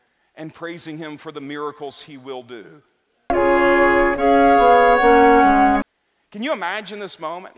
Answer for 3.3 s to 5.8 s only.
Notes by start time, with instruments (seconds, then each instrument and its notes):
3.30 bassoon C#3, clarinet F4, oboe G#4, flute C#5
4.15 bassoon C#4, clarinet G#4, oboe C#5, flute F5
4.57 bassoon B3
4.94 flute F#5
5.00 bassoon A#3, clarinet C#4
5.43 bassoon G#3